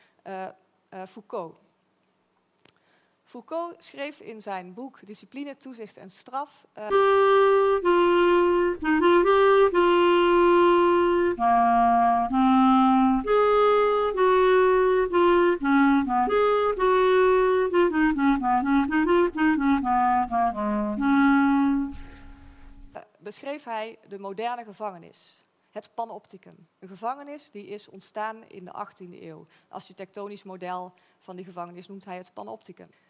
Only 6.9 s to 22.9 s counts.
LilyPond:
\new Staff \with { instrumentName = "clarinet" } { \time 4/4 \tempo 4 = 128 g'2 f'2 | dis'8 f'8 g'4 f'2~ | f'4. ais2 c'8~ | c'4. gis'2 fis'8~ |
fis'4. f'4 cis'4 b8 | gis'4 fis'2 f'8 dis'8 | cis'8 b8 cis'8 dis'8 f'8 dis'8 cis'8 b8~ | b8 ais8 gis4 cis'2 | }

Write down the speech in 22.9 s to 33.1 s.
beschreef hij de moderne gevangenis het panopticum. Een gevangenis die is ontstaan in de 18e eeuw. Architectonisch model van die gevangenis noemt hij het panopticum.